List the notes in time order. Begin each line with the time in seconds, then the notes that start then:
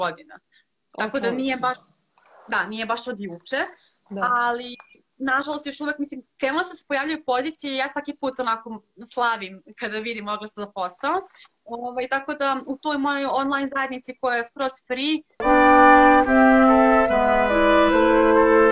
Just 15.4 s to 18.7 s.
15.40 B3 D4 D5 G5
16.24 C4 G4 E5
16.67 A4
17.07 G#3 B3 B4
17.48 E4 D5
17.91 A3 C5
18.35 A4